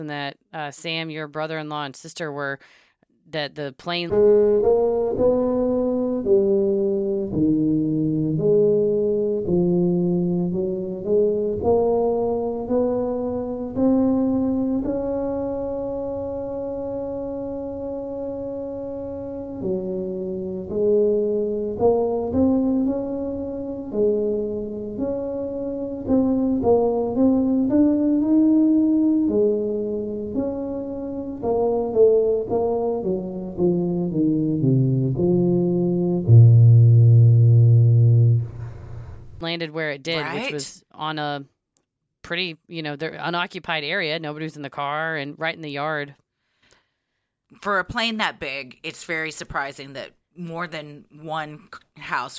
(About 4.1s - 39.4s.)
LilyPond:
\new Staff \with { instrumentName = "tuba" } { \time 4/4 \tempo 4 = 56 gis8 ais8 b4 g4 dis4 | gis4 f4 fis8 gis8 ais4 | b4 c'4 cis'2~ | cis'2~ cis'8 fis4 gis8~ |
gis8 ais8 c'8 cis'4 gis4 cis'8~ | cis'8 c'8 ais8 c'8 d'8 dis'4 gis8~ | gis8 cis'4 ais8 a8 ais8 fis8 f8 | dis8 c8 f4 ais,2 | }